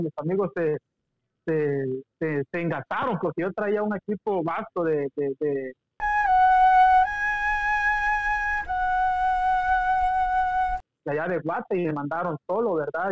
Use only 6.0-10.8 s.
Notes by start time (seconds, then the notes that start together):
6.00 G#5
6.26 F#5
7.04 G#5
8.66 F#5